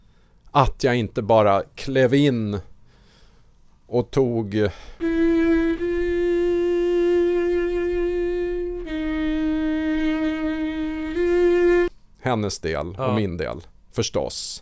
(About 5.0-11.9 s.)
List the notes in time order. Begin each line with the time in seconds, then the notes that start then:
5.00 E4
5.79 F4
8.85 D#4
11.15 F4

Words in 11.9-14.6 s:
hennes del Ja. och min del. Förstås.